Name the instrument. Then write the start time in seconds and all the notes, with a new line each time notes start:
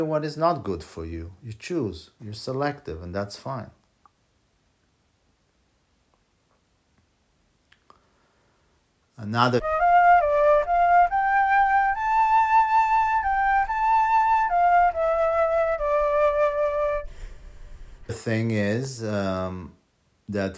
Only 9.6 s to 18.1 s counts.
flute
9.60 D#5
9.79 F5
10.21 D5
10.66 F5
11.09 G5
11.94 A5
13.23 G5
13.67 A5
14.49 F5
14.93 E5
15.78 D5